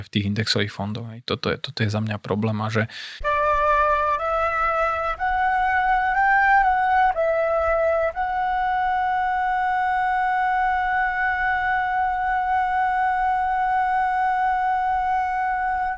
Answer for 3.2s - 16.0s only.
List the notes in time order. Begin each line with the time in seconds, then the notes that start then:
3.23 D5
4.18 E5
5.18 F#5
6.14 G5
6.63 F#5
7.14 E5
8.13 F#5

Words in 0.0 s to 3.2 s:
v tých indexových fondoch. Toto je, toto je za mňa problém a že,